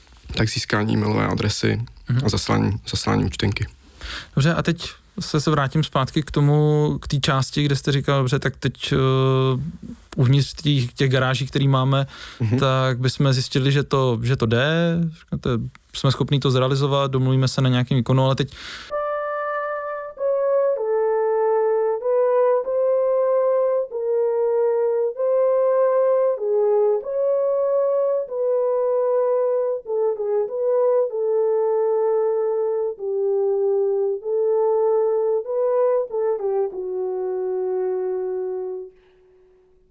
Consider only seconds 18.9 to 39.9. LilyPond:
\new Staff \with { instrumentName = "horn" } { \time 4/4 \tempo 4 = 96 d''2 cis''4 a'4~ | a'4 b'4 c''2 | ais'2 c''2 | gis'4 cis''2 b'4~ |
b'4. a'8 gis'8 b'4 a'8~ | a'2~ a'8 g'4.~ | g'8 a'2 b'4 a'8 | g'8 fis'2.~ fis'8 | }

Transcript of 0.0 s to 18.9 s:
tak získání e-mailové adresy mm-hmm. a zaslání, zaslání účtenky. Dobře, a teď se, se vrátím zpátky k tomu, k té části, kde jste říkal, dobře, tak teď uh, uvnitř těch, těch garáží, které máme, mm-hmm. tak bychom zjistili, že to, že to jde, říkáte, jsme schopni to zrealizovat, domluvíme se na nějakém výkonu, ale teď